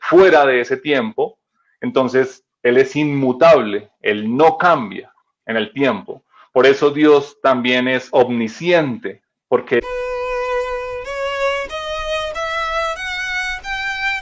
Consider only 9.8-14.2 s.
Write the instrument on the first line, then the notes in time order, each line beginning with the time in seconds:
violin
9.82 B4
11.04 C#5
11.69 D#5
12.34 E5
12.96 F#5
13.63 G5